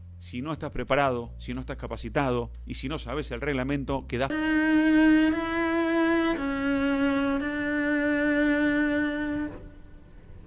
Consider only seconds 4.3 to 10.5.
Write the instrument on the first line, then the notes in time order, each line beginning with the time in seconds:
cello
4.30 D#4
5.32 E4
6.37 C#4
7.40 D4